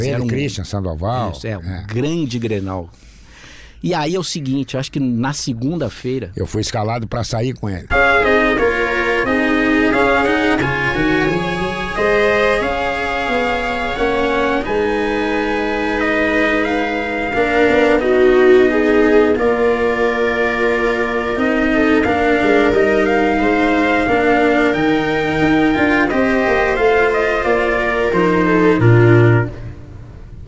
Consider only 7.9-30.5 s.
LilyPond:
<<
  \new Staff \with { instrumentName = "trumpet" } { \time 4/4 \tempo 4 = 89 f''8 dis''8 cis''4 dis''4 f''8 fis''8 | gis''2 dis''4 f''4~ | f''4 fis''4 gis''2 | dis''4 f''2 dis''4~ |
dis''4 d''2. | dis''4 f''4 dis''8 f''4.~ | f''4 g''2 dis''4 | f''8 dis''8 d''4 c''4 ais'4 | }
  \new Staff \with { instrumentName = "viola" } { \time 4/4 gis'4 ais'4 gis'2 | cis''2 c''4 cis''4~ | cis''2 b'2~ | b'2 ais'4 fis'4 |
gis'4 ais'2.~ | ais'8 a'8 ais'2 c''4 | ais'2. c''4~ | c''4. ais'4 a'8 f'4 | }
  \new Staff \with { instrumentName = "cello" } { \time 4/4 cis'8 dis'8 f'4 dis'4 cis'8 dis'8 | f'8 fis'8 gis'2.~ | gis'4 cis'4 dis'2~ | dis'2 d'4 dis'4~ |
dis'4 f'2. | dis'4 d'4 dis'2 | d'4 dis'4. f'8 g'4 | f'2 dis'4 d'4 | }
  \new Staff \with { instrumentName = "tuba" } { \time 4/4 cis'8 c'8 ais4 c'4 cis'4 | cis8 dis8 f8 fis8 gis4 cis'4 | b4 ais4 gis2~ | gis2 ais8 b4.~ |
b4 ais2. | c'4 ais8 gis8 g4 gis4 | ais4 dis4 dis'8 d'8 c'8 ais8 | a4 ais4 f4 ais,4 | }
>>